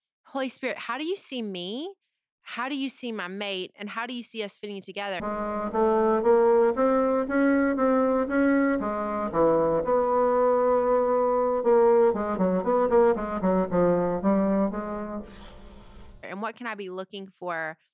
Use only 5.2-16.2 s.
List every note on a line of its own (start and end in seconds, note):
5.20 5.71 G#3
5.72 6.22 A3
6.22 6.73 A#3
6.75 7.26 C4
7.27 7.76 C#4
7.76 8.27 C4
8.27 8.79 C#4
8.80 9.31 G#3
9.31 9.83 E3
9.84 11.63 B3
11.63 12.13 A#3
12.13 12.37 G#3
12.37 12.63 F#3
12.63 12.89 B3
12.89 13.15 A#3
13.15 13.41 G#3
13.41 13.67 F#3
13.71 14.22 F3
14.22 14.71 G3
14.71 15.22 G#3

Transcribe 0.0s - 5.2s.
Holy Spirit, how do you see me? How do you see my mate? And how do you see us fitting together?